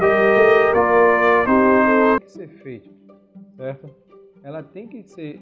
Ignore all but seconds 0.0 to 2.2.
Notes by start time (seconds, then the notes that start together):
0.00 G3 G4 A#4 D#5
0.35 A3
0.73 A#3 F4 D5
1.46 C4 D#4 G4 C5
1.84 A4